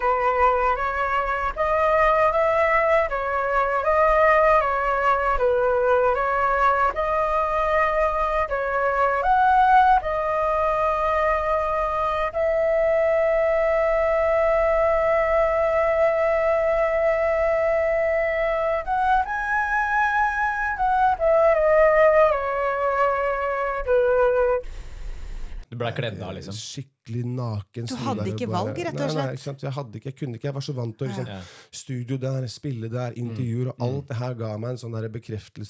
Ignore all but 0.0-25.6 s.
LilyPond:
\new Staff \with { instrumentName = "flute" } { \time 4/4 \tempo 4 = 78 b'4 cis''4 dis''4 e''4 | cis''4 dis''4 cis''4 b'4 | cis''4 dis''2 cis''4 | fis''4 dis''2. |
e''1~ | e''1~ | e''8 fis''8 gis''2 fis''8 e''8 | dis''4 cis''2 b'4 | }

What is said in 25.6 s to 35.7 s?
Du ble kledd av, liksom. Skikkelig naken. Du hadde ikke bare- valg, rett og slett? Nei, nei, ikke sant? Jeg hadde ikke, jeg kunne ikke. Jeg var så vant til liksom, Ja. studio der, spille der, intervjuer, og alt det her ga meg en sånn der bekreftelse.